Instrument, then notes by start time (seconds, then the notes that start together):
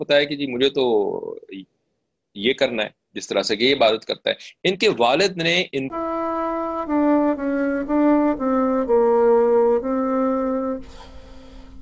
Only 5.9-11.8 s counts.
bassoon
5.90 E4
6.87 D4
7.36 C#4
7.86 D4
8.38 C4
8.86 A#3
9.81 C4